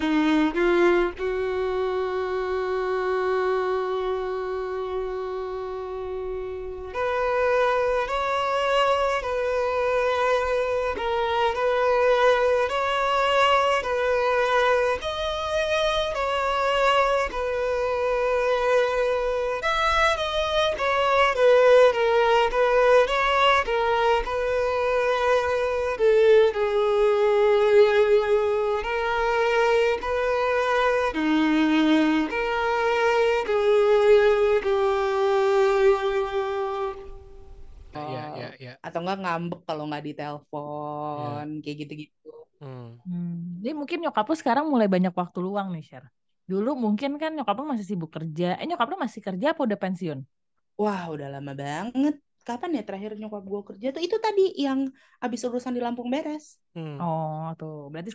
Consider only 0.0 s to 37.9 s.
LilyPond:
\new Staff \with { instrumentName = "violin" } { \time 4/4 \tempo 4 = 52 dis'8 f'8 fis'2.~ | fis'2 b'4 cis''4 | b'4. ais'8 b'4 cis''4 | b'4 dis''4 cis''4 b'4~ |
b'4 e''8 dis''8 cis''8 b'8 ais'8 b'8 | cis''8 ais'8 b'4. a'8 gis'4~ | gis'4 ais'4 b'4 dis'4 | ais'4 gis'4 g'2 | }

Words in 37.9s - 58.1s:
ya, ya, ya. atau enggak ngambek kalau nggak ditelepon kayak gitu-gitu. Hmm. Hmm. Jadi mungkin nyokap lu sekarang mulai banyak waktu luang nih, Sher. Dulu mungkin kan nyokap lu masih sibuk kerja. Eh nyokap lu masih kerja apa udah pensiun? Wah udah lama banget. Kapan ya terakhir nyokap gue kerja tuh itu tadi yang abis urusan di Lampung beres. Hmm. Oh, tuh. Berarti